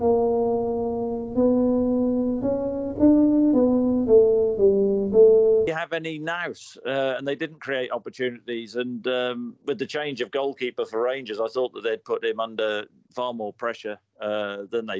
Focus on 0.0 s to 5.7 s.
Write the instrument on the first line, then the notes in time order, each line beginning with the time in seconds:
tuba
0.00 A#3
1.35 B3
2.41 C#4
2.99 D4
3.53 B3
4.06 A3
4.57 G3
5.12 A3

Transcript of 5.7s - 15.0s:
have any nous uh, and they didn't create opportunities. And um, with the change of goalkeeper for Rangers, I thought that they'd put him under far more pressure uh, than they